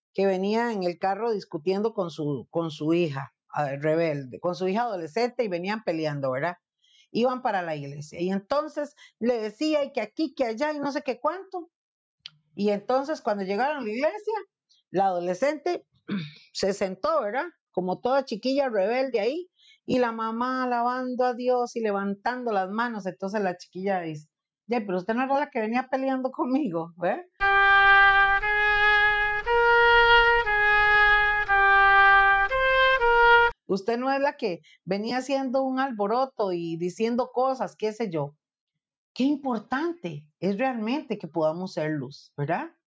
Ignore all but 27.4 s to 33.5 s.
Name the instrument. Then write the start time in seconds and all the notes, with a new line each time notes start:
oboe
27.40 G4
28.41 G#4
29.46 A#4
30.45 G#4
31.47 G4
32.50 C5
32.99 A#4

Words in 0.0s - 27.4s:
que venía en el carro discutiendo con su, con su hija rebelde, con su hija adolescente y venían peleando, ¿verdad? Iban para la iglesia. Y entonces le decía y que aquí, que allá y no sé qué cuánto. Y entonces cuando llegaron a la iglesia, la adolescente se sentó, ¿verdad? Como toda chiquilla rebelde ahí, y la mamá alabando a Dios y levantando las manos. Entonces la chiquilla dice, ya, pero usted no era la que venía peleando conmigo, ¿ve?